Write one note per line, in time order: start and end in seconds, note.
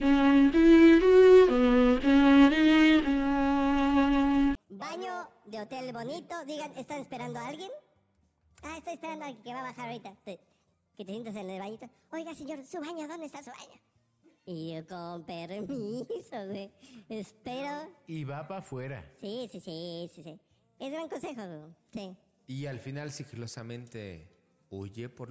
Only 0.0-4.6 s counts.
0.00 0.51 C#4
0.53 1.01 E4
1.01 1.48 F#4
1.48 1.98 B3
2.03 2.50 C#4
2.50 3.01 D#4
3.03 4.54 C#4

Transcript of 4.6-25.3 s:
Baño de hotel bonito. Digan, ¿están esperando a alguien? Ah, estoy esperando a que va a bajar ahorita. Que te sientas en el bañito. Oiga, señor, su baño, ¿dónde está su baño? Y yo, con permiso, güey. Espero. Y va para afuera. Sí, sí, sí, sí, sí. Es gran consejo, güey. Sí. Y al final sigilosamente huye por